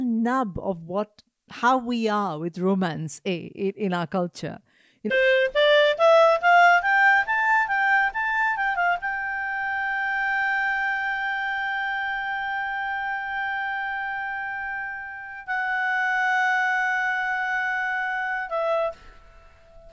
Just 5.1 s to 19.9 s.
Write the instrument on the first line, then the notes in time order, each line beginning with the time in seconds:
clarinet
5.10 C5
5.54 D5
5.98 E5
6.41 F5
6.81 G5
7.25 A5
7.67 G5
8.13 A5
8.56 G5
8.75 F5
9.01 G5
15.47 F#5
18.49 E5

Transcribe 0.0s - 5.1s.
nub of what how we are with romance eh, in, our culture. You